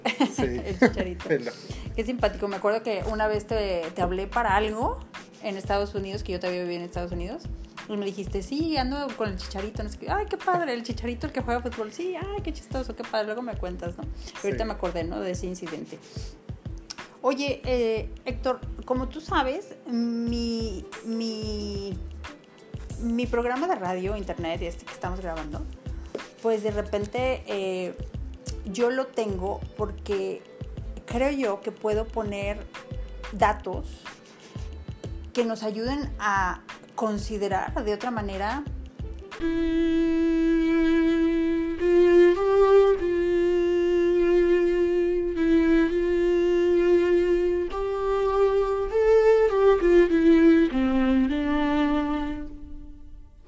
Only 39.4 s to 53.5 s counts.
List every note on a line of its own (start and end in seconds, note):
39.40 41.78 E4
41.79 42.35 F4
42.35 42.95 G4
42.99 45.36 F4
45.36 45.90 E4
45.90 47.68 F4
47.71 48.90 G4
48.90 49.49 A4
49.49 49.79 G4
49.80 50.09 F4
50.09 50.69 E4
50.71 51.28 C4
51.28 52.47 D4